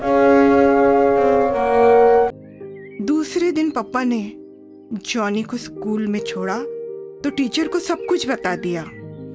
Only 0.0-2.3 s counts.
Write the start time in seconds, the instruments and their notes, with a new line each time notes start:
0.00 double bass C#4, horn G#4 C#5, flute F5
1.15 double bass C4
1.50 double bass A#3, horn A#4, flute F#5